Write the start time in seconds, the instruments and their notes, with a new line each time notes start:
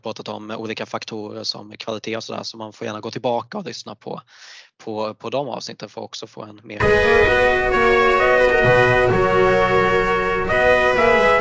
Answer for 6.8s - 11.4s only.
6.80 double bass G#3, cello G#4, viola B4, trumpet D#5
7.02 double bass A#3
7.26 double bass B3, cello F#4
7.71 double bass A#3, trumpet C#5, viola C#5
8.18 double bass B3, trumpet D#5
8.38 viola B4
8.52 viola A#4
8.64 double bass B2, viola B4
9.11 double bass F#3, viola A#4, trumpet C#5
10.47 double bass B3, viola B4, trumpet D#5
10.95 double bass A#3, cello G#4, trumpet E5
11.17 double bass G#3